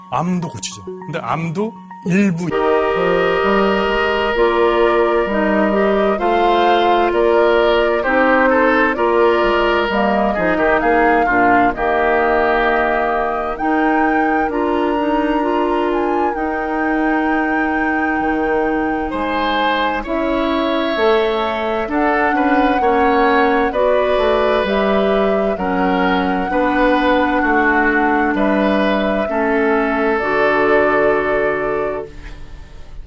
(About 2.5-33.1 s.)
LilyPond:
<<
  \new Staff \with { instrumentName = "flute" } { \time 4/4 \tempo 4 = 65 dis''2 d''4 dis''4 | f''4 d''4 c''4 d''4 | dis''4 f''4 dis''2 | g''4 ais''4. gis''8 g''4~ |
g''2 gis''4 e''4~ | e''4 fis''2 d''4 | e''4 fis''2. | e''2 d''2 | }
  \new Staff \with { instrumentName = "oboe" } { \time 4/4 ais'1 | c''4 ais'4 g'8 a'8 ais'4~ | ais'8 gis'16 g'16 gis'8 f'8 g'2 | ais'1~ |
ais'2 c''4 cis''4~ | cis''4 a'8 b'8 cis''4 b'4~ | b'4 ais'4 b'4 fis'4 | b'4 a'2. | }
  \new Staff \with { instrumentName = "clarinet" } { \time 4/4 g'2 f'4 dis'8 g'8 | f'2 dis'4 f'4 | ais8 dis'4 d'8 ais2 | dis'4 f'8 dis'8 f'4 dis'4~ |
dis'2. e'4 | a'4 d'4 cis'4 fis'4 | g'4 cis'4 d'2~ | d'4 cis'4 fis'2 | }
  \new Staff \with { instrumentName = "bassoon" } { \time 4/4 dis8 f8 g8 gis8 ais4 g4 | a4 ais4 c'4 ais8 gis8 | g8 f16 dis16 ais8 ais,8 dis2 | dis'4 d'2 dis'4~ |
dis'4 dis4 gis4 cis'4 | a4 d'8 cis'8 ais4 b8 a8 | g4 fis4 b4 a4 | g4 a4 d2 | }
>>